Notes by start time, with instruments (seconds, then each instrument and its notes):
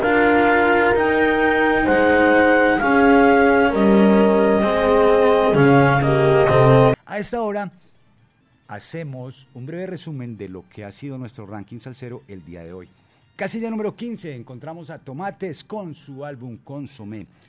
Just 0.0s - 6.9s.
0.00 double bass D4, cello F4, horn A#4, clarinet F5
0.93 double bass D#4, cello D#4, clarinet G5
1.84 double bass G#3, horn C5, clarinet F#5
2.79 cello C#4, double bass C#4, horn G#4, clarinet F5
3.70 double bass G3, horn A#4, clarinet D#5
4.62 double bass G#3, cello C4, horn G#4
5.54 double bass C#3, cello C#4, clarinet F5
6.01 cello A#3, horn G4, clarinet D#5
6.48 double bass C3, cello C4, horn A4